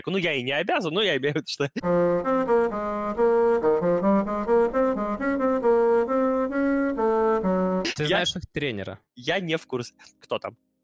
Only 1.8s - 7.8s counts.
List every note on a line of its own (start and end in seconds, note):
1.82 2.23 F3
2.23 2.45 C4
2.47 2.69 A#3
2.70 3.15 G#3
3.16 3.60 A#3
3.61 3.80 D#3
3.80 4.01 F3
4.01 4.23 G3
4.25 4.45 G#3
4.45 4.68 A#3
4.72 4.95 C4
4.95 5.17 G#3
5.18 5.38 C#4
5.38 5.60 C4
5.61 6.06 A#3
6.06 6.49 C4
6.49 6.94 C#4
6.96 7.41 A3
7.42 7.85 F#3